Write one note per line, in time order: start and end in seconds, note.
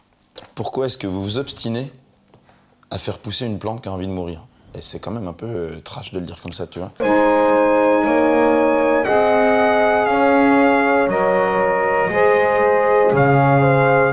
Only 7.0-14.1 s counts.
7.00 8.04 G#3
7.00 9.04 D#4
7.00 8.02 C5
7.00 9.04 G#5
8.04 9.06 A#3
8.04 9.05 C#5
9.04 10.06 C4
9.04 11.08 G#4
9.04 10.07 D#5
9.04 10.06 F#5
10.06 11.07 C#4
10.06 12.12 C#5
10.06 11.07 F5
11.07 12.08 F#3
11.07 12.10 A#4
11.07 13.13 D#5
12.09 13.11 G#3
12.09 14.12 G#4
12.09 13.14 C5
13.12 14.12 C#3
13.12 13.61 C#5
13.12 14.12 F5
13.61 14.11 C5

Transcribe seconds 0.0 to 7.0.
pourquoi est-ce que vous vous obstinez à faire pousser une plante qui a envie de mourir? Et c'est quand même un peu euh, trash de le dire comme ça, tu vois.